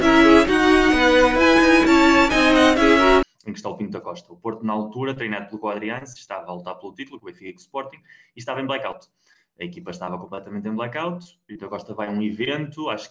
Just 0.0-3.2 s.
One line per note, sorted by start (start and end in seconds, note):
0.00 0.46 C#4
0.00 0.45 E4
0.00 0.23 A#4
0.00 0.47 E5
0.23 0.46 G#4
0.45 1.38 D#4
0.45 0.92 D#4
0.45 0.94 F#4
0.45 1.39 F#5
0.92 1.35 B3
0.92 1.86 B4
1.35 1.58 E4
1.35 2.29 E4
1.35 1.85 G#5
1.59 1.82 D#4
1.85 2.31 C#4
1.85 2.30 C#5
1.85 2.29 A5
2.29 2.76 C4
2.29 2.75 D#4
2.29 2.76 D#5
2.29 2.52 G#5
2.55 2.76 F#5
2.76 3.23 C#4
2.76 2.99 E4
2.76 2.98 G#4
2.76 3.22 E5
2.98 3.23 F#4
2.98 3.21 A#4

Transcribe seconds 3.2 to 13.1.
em que está o Pinto da Costa. O Porto, na altura, treinado pelo Quadrianse, estava a lutar pelo título, com o Benfica Sporting, e estava em blackout. A equipa estava completamente em blackout, o Pinto da Costa vai a um evento, acho